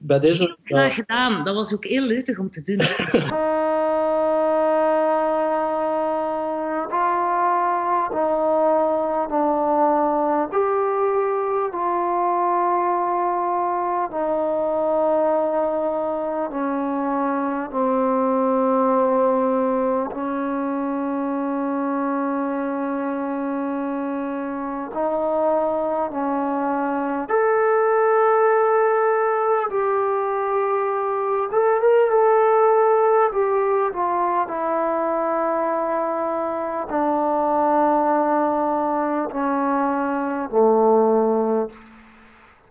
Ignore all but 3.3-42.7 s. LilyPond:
\new Staff \with { instrumentName = "trombone" } { \time 4/4 \tempo 4 = 50 dis'2. f'4 | dis'4 d'4 g'4 f'4~ | f'4 dis'2 cis'4 | c'2 cis'2~ |
cis'2 dis'4 cis'4 | a'2 g'4. a'16 ais'16 | a'4 g'8 f'8 e'2 | d'2 cis'4 a4 | }